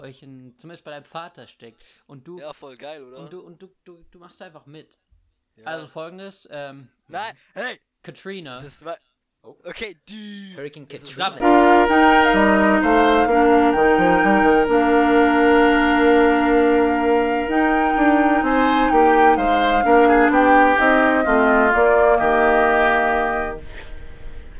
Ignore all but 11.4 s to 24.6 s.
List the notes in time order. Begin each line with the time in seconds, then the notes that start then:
11.40 D4 F4 A#4 F5
11.88 D#4 G5
12.24 F5
12.33 G3 D#5
12.81 A3 C5 F5
13.26 A#3 D4 A#4
13.72 D#3 G5
13.78 D#4
13.98 F3
14.23 G3
14.42 D#3
14.66 A#3 D4 F5
17.47 D#4 G5
17.96 D4
18.42 C4 C5 G#5
18.90 A#3 G4 G5
19.36 G#3 C5 F5
19.82 A#3 D4 A#4
20.08 G#4
20.29 B3 G4 G5
20.76 C4 D#4 D#5
21.24 A3 C4 F4
21.69 A#3 D5
22.17 D#3 G4 D#5